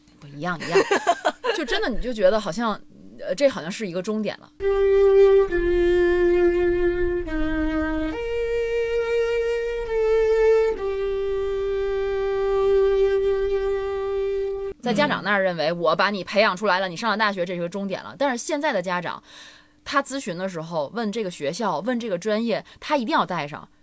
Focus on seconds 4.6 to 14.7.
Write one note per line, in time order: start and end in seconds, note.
4.60 5.48 G4
5.49 7.25 F4
7.25 8.12 D#4
8.12 9.86 A#4
9.86 10.74 A4
10.77 14.72 G4